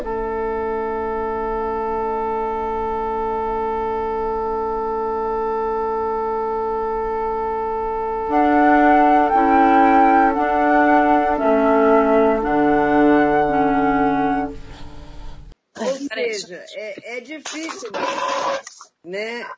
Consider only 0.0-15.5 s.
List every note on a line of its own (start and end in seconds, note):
0.00 8.28 A3
0.00 8.28 C#4
0.00 14.52 A4
0.00 8.28 E5
8.28 9.31 D4
8.28 9.33 D4
8.28 9.29 F#5
9.29 10.37 C#4
9.29 10.34 E4
9.29 10.32 G5
10.33 11.36 D4
10.33 11.40 D4
10.33 11.36 F#5
11.36 12.39 C#4
11.36 12.41 E5
11.42 12.44 A3
12.40 14.51 D3
12.40 13.44 D4
12.40 14.50 F#5
13.48 14.52 C#4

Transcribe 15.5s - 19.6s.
Ou seja, é, é difícil, né?